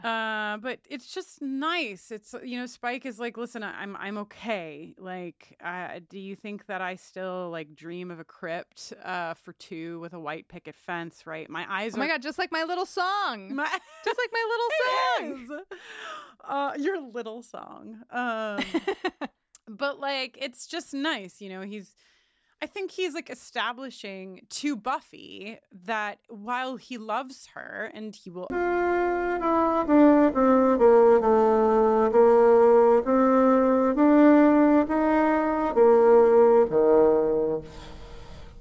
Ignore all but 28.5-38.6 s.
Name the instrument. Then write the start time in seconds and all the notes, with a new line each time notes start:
bassoon
28.50 F4
29.40 E4
29.86 D4
30.33 C4
30.78 A#3
31.20 A3
32.11 A#3
33.04 C4
33.95 D4
34.88 D#4
35.74 A#3
36.70 D#3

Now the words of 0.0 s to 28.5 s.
Uh, but it's just nice. It's you know, Spike is like, listen, I'm I'm okay. Like, uh, do you think that I still like dream of a crypt uh, for two with a white picket fence? Right, my eyes. oh my are god, just like my little song. My, just like my little song. Uh, your little song. Um, but like, it's just nice, you know. He's, I think he's like establishing to Buffy that while he loves her and he will